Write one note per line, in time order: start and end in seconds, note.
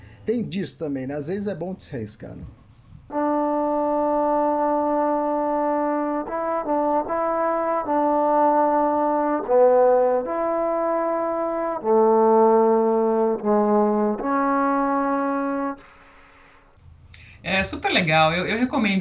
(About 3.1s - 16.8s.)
3.10 6.26 D4
6.27 6.65 E4
6.65 7.04 D4
7.07 7.85 E4
7.85 9.43 D4
9.46 10.25 B3
10.25 11.81 E4
11.81 13.39 A3
13.39 14.18 G#3
14.19 15.77 C#4